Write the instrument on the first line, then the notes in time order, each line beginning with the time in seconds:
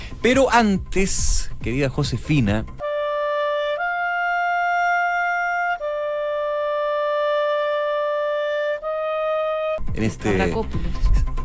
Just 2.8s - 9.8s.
clarinet
2.80 D5
3.77 F5
5.79 D5
8.81 D#5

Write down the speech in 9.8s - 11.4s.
en este...